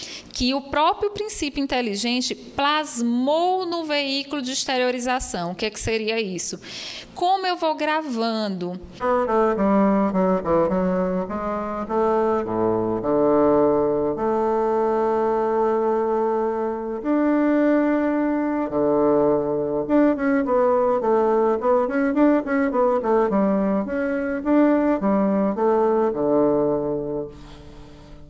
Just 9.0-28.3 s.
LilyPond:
\new Staff \with { instrumentName = "bassoon" } { \time 4/4 \tempo 4 = 105 b8 a8 g4 fis8 e8 fis4 | gis4 a4 a,4 d4~ | d4 a2.~ | a2 d'2~ |
d'4 d2 d'8 cis'8 | b4 a4 b8 cis'8 d'8 cis'8 | b8 a8 g4 cis'4 d'4 | g4 a4 d2 | }